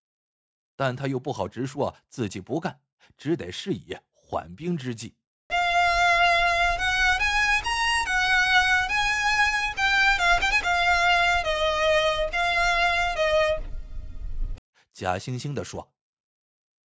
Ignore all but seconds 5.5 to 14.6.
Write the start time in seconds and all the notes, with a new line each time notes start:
5.50 F5
6.78 F#5
7.19 G#5
7.64 A#5
8.06 F#5
8.88 G#5
9.77 G5
10.18 F5
10.41 G5
10.51 G#5
10.63 F5
11.43 D#5
12.32 F5
13.15 D#5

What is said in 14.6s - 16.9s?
假惺惺的说